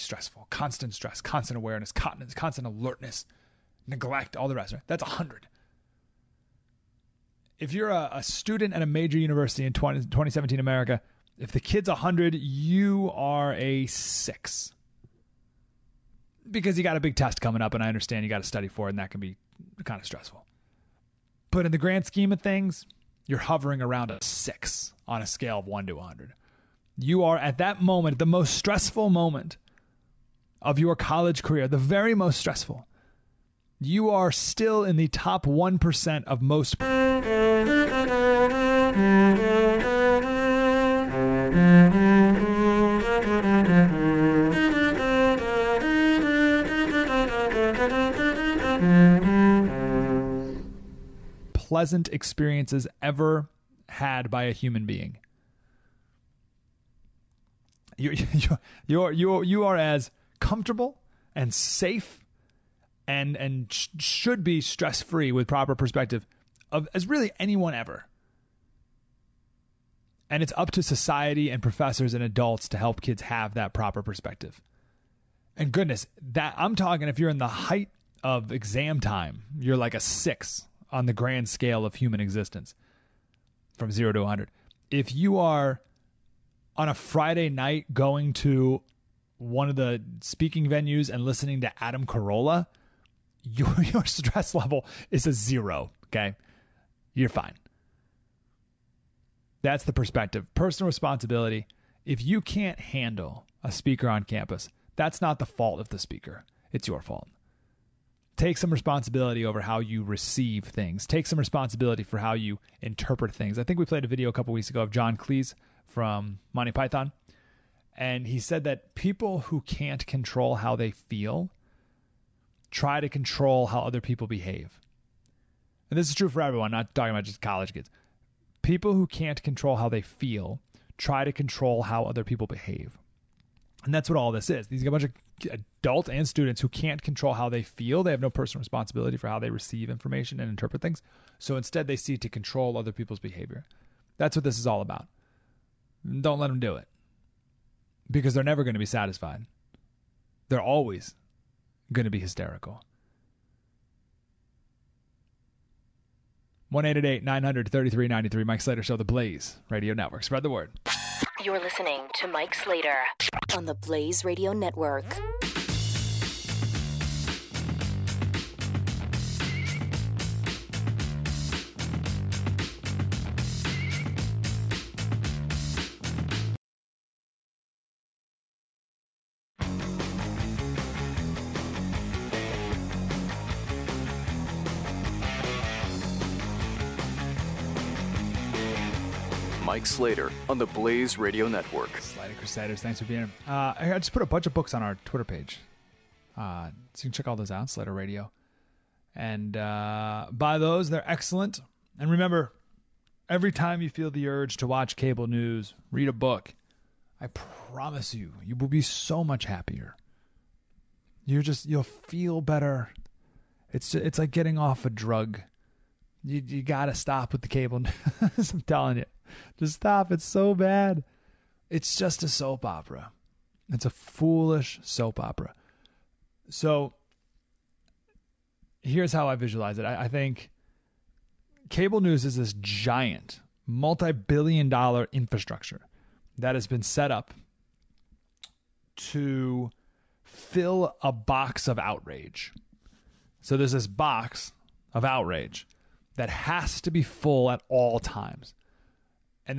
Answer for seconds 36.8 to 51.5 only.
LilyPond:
\new Staff \with { instrumentName = "cello" } { \time 4/4 \tempo 4 = 140 c'4 a4 d'8 c'8 b4 | c'4 g4 a4 b4 | c'2 c4 f4 | g4 gis4. ais8 gis8 g8 |
f8 dis4. dis'8 d'8 c'4 | ais4 dis'4 d'4 dis'8 d'8 | c'8 ais8 a8 b8 c'8 d'8 dis'8 c'8 | f4 g4 c2 | }